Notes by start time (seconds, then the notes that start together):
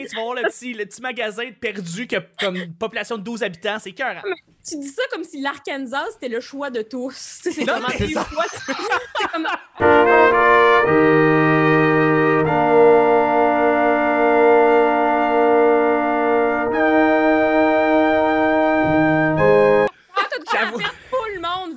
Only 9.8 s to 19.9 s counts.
9.80 A#3 D4 F4 A#4
10.05 D#4 C5
10.30 F4 A#4 D5
10.85 D#3 G4 D#5
12.45 A#3 D4 F5
16.68 D#4 G5
18.84 D#3
19.36 G#3 C5 G#5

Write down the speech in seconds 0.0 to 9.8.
tu vas voir le petit, le petit magasin perdu qui a comme une population de 12 habitants. C'est cœur. Tu dis ça comme si l'Arkansas c'était le choix de tous. C'est comme.